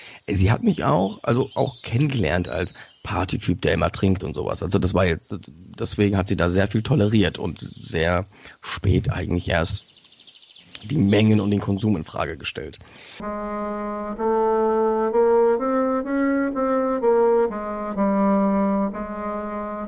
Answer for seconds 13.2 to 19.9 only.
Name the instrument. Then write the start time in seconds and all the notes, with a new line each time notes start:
bassoon
13.20 G#3
14.17 A3
15.11 A#3
15.58 C4
16.03 C#4
16.54 C4
17.01 A#3
17.49 G#3
17.95 G3
18.92 G#3